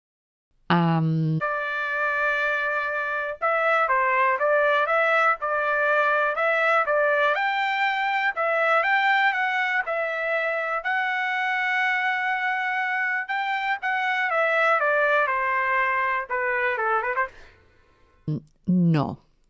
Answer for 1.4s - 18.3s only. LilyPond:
\new Staff \with { instrumentName = "trumpet" } { \time 4/4 \tempo 4 = 121 d''1 | e''4 c''4 d''4 e''4 | d''2 e''4 d''4 | g''2 e''4 g''4 |
fis''4 e''2 fis''4~ | fis''1 | g''4 fis''4 e''4 d''4 | c''2 b'4 a'8 b'16 c''16 | }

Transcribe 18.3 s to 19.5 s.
no,